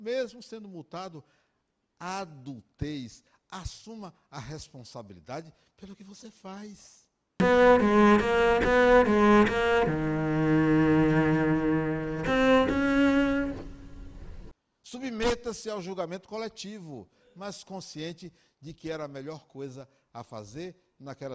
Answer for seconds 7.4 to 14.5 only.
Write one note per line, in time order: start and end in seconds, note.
7.40 7.80 B3
7.80 8.19 G#3
8.19 8.61 A#3
8.64 9.05 B3
9.05 9.47 G#3
9.47 9.86 A#3
9.86 12.24 D#3
12.26 12.68 C4
12.69 13.51 C#4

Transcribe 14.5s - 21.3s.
Submeta-se ao julgamento coletivo, mas consciente de que era a melhor coisa a fazer naquela